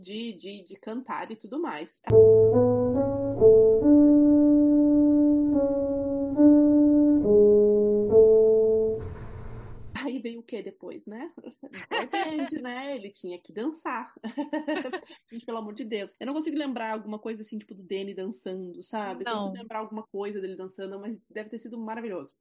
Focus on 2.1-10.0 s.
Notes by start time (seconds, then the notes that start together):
2.10 A3
2.52 B3
2.93 C#4
3.39 A3
3.81 D4
5.52 C#4
6.35 D4
7.23 G#3
8.09 A3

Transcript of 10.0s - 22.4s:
Aí veio o que depois, né? Importante, né? Ele tinha que dançar. Gente, pelo amor de Deus. Eu não consigo lembrar alguma coisa assim, tipo, do Danny dançando, sabe? Não. Eu consigo lembrar alguma coisa dele dançando, mas deve ter sido maravilhoso.